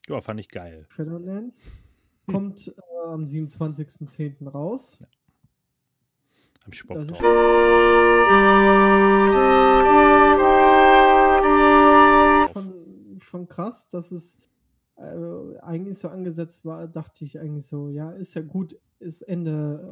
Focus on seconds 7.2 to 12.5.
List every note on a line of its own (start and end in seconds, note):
7.20 8.26 A#3
7.20 8.25 F4
7.20 9.30 D5
7.20 9.32 A#5
8.25 9.33 G3
8.25 12.46 G4
9.30 9.85 C4
9.30 9.83 D#5
9.30 10.37 A5
9.83 10.38 D4
9.83 10.36 D5
10.37 11.42 D#4
10.37 11.41 C5
10.37 11.41 G5
11.41 12.47 D4
11.41 12.47 D5
11.41 12.47 A#5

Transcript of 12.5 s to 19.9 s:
ist schon, schon krass, dass es äh, eigentlich so angesetzt war, dachte ich eigentlich so, ja, ist ja gut, ist Ende